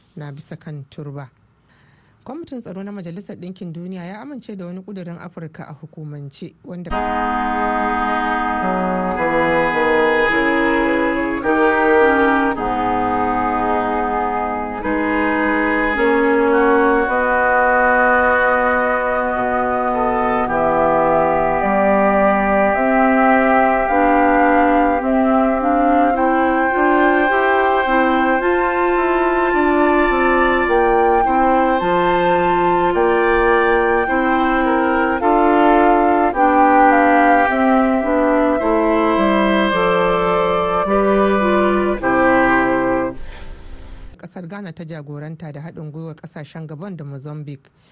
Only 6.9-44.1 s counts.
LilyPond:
<<
  \new Staff \with { instrumentName = "flute" } { \time 4/4 \tempo 4 = 53 gis'2 b'4 ais'8 b'16 cis''16 | ais'4 gis'2 b'4 | cis''4 dis''2. | e''4 d''4 e''4 f''4 |
e''8 f''8 g''2 a''4~ | a''4 g''4 a''4 g''4~ | g''4 f''4 g''8 f''8 e''4~ | e''4 d''2 c''4 | }
  \new Staff \with { instrumentName = "oboe" } { \time 4/4 dis'2 gis'2 | g'4 dis'2 gis'4~ | gis'8 fis'2. a'8 | g'1~ |
g'4 c''2. | d''4. c''4. d''4 | c''8 ais'8 a'4 g'2 | c''2 b'4 g'4 | }
  \new Staff \with { instrumentName = "clarinet" } { \time 4/4 b2. e'4 | dis'8 cis'8 b2 dis'4 | cis'4 b2.~ | b2 c'4 d'4 |
c'8 d'8 e'8 f'8 g'8 e'8 f'4~ | f'4. e'8 f'2 | e'4 f'4 d'4 c'8 d'8 | e'4 a'4 g'8 f'8 e'4 | }
  \new Staff \with { instrumentName = "bassoon" } { \time 4/4 gis4. fis8 e8 dis8 cis4 | dis4 gis,2 gis4 | ais4 b2 b,4 | e4 g4 c'4 b4 |
c'4. d'8 e'8 c'8 f'8 e'8 | d'8 c'8 ais8 c'8 f4 ais4 | c'4 d'4 b4 c'8 b8 | a8 g8 f4 g4 c4 | }
>>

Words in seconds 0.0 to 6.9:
na bisa kan turba. Kwamitin tsaro na majalisar ɗinkin duniya ya amince da wani ƙudurin afirka a hukumance wanda